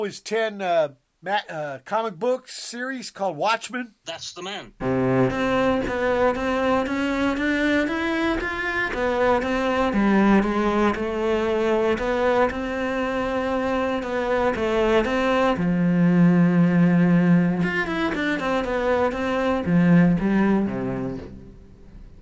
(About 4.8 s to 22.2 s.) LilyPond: \new Staff \with { instrumentName = "cello" } { \time 4/4 \tempo 4 = 117 c4 c'4 b4 c'4 | cis'4 d'4 e'4 f'4 | b4 c'4 g4 gis4 | a2 b4 c'4~ |
c'2 b4 a4 | c'4 f2.~ | f4 f'8 e'8 d'8 c'8 b4 | c'4 f4 g4 c4 | }